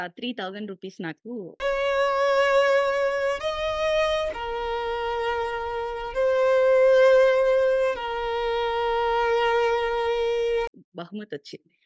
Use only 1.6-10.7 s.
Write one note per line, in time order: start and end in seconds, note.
1.60 3.39 C#5
3.39 4.30 D#5
4.33 6.14 A#4
6.14 7.95 C5
7.95 10.67 A#4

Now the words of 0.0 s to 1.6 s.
3000 రూపీస్ నాకు